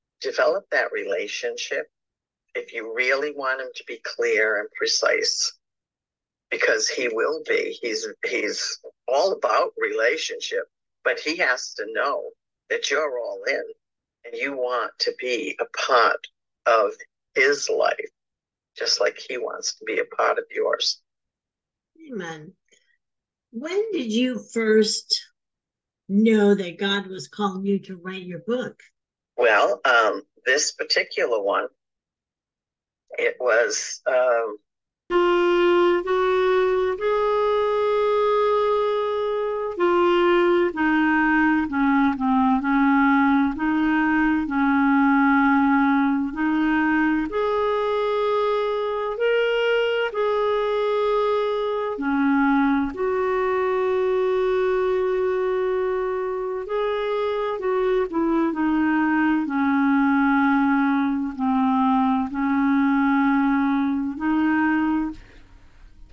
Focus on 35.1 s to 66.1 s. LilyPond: \new Staff \with { instrumentName = "clarinet" } { \time 4/4 \tempo 4 = 64 f'4 fis'4 gis'2~ | gis'4 f'4 dis'4 cis'8 c'8 | cis'4 dis'4 cis'2 | dis'4 gis'2 ais'4 |
gis'2 cis'4 fis'4~ | fis'2. gis'4 | fis'8 e'8 dis'4 cis'2 | c'4 cis'2 dis'4 | }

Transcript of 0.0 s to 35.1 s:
develop that relationship. If you really want him to be clear and precise, because he will be, he's he's all about relationship, but he has to know that you're all in and you want to be a part of his life, just like he wants to be a part of yours. Amen. When did you first know that God was calling you to write your book? Well, um, this particular one, it was, um,